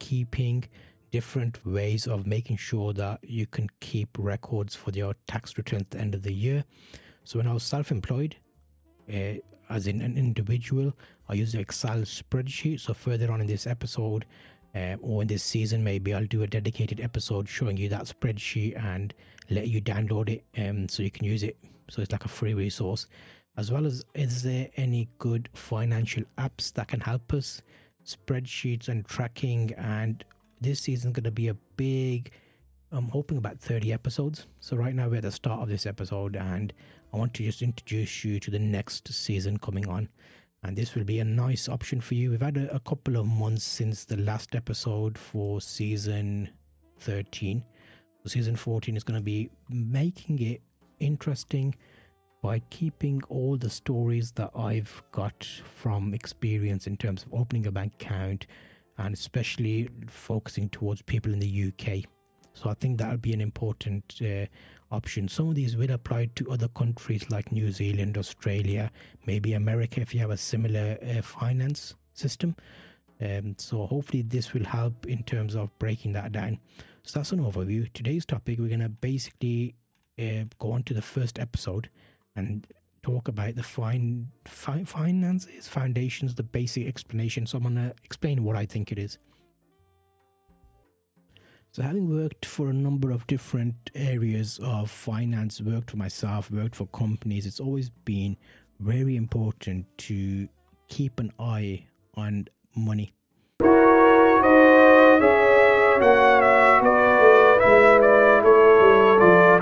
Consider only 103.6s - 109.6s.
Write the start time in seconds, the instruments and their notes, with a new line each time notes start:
103.60 tuba E4, trombone F#4, horn A#4, trumpet C#5
104.40 tuba D#4, horn C5, trumpet D#5
105.19 tuba C#4, trombone G#4, horn C#5, trumpet E5
105.99 tuba A#3, trombone F#4, trumpet F#5
106.41 trumpet E5
106.80 tuba B3, horn B4, trumpet D5
107.19 tuba A3
107.56 trombone E4, trumpet E5
107.65 tuba G#3
108.01 trumpet D5
108.42 tuba A3, horn A4, trumpet C#5
108.80 tuba G3
109.19 tuba F3, trombone F4, trumpet D5